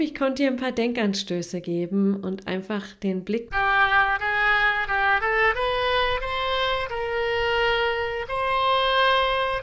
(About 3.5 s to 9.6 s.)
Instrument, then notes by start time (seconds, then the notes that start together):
oboe
3.52 G4
4.19 G#4
4.87 G4
5.20 A4
5.55 B4
6.21 C5
6.89 A#4
8.28 C5